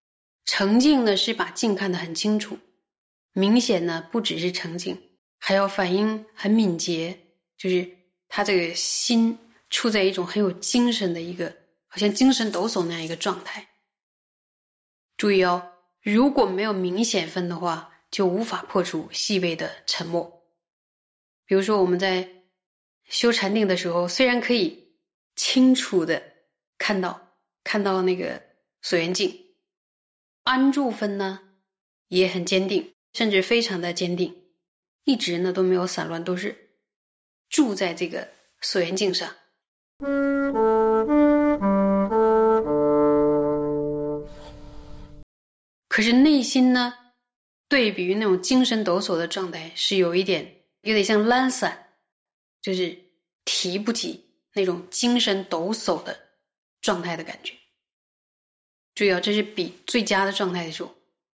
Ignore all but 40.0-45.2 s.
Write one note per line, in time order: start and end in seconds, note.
40.00 40.52 C#4
40.52 41.05 A3
41.06 41.58 D4
41.60 42.08 G3
42.08 42.61 A3
42.63 44.21 D3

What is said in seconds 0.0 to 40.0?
澄净呢是把镜看得很清楚，明显呢不只是澄净，还要反应很敏捷，就是他这个心处在一种很有精神的一个，好像精神抖擞那样一个状态。注意哦，如果没有明显分的话，就无法破除细微的沉默。比如说我们在修禅定的时候，虽然可以。清楚的看到，看到那个所缘境，安住分呢也很坚定，甚至非常的坚定，一直呢都没有散乱，都是住在这个所缘境上。